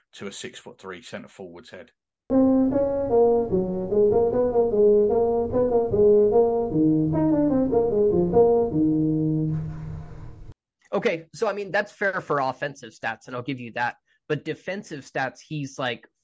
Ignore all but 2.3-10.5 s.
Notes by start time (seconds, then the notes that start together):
2.30 C4
2.71 C#4
3.09 A#3
3.50 F#3
3.90 G#3
4.11 A#3
4.32 B3
4.52 A#3
4.71 G#3
5.09 A#3
5.52 B3
5.70 A#3
5.91 G#3
6.31 A#3
6.71 D#3
7.13 D#4
7.31 D4
7.49 C4
7.71 A#3
7.90 G#3
8.11 F3
8.32 A#3
8.71 D#3